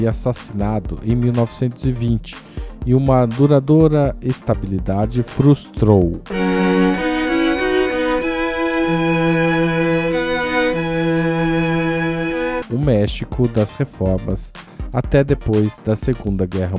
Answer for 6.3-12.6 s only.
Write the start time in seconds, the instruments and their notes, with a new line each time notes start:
6.30 cello F#3, viola C#4, violin A#4 F#5
6.96 cello B3, viola D#4, violin B4
7.27 cello C#4, viola E4
7.56 cello D#4, viola F#4
7.89 cello B3, viola D#4
8.20 viola E4, cello E4, violin G#5
8.87 cello E3
10.11 cello B3, violin F#5
10.43 viola D#4
10.73 cello E3, viola E4, violin G#5
12.31 cello B3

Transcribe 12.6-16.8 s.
o México das reformas até depois da Segunda Guerra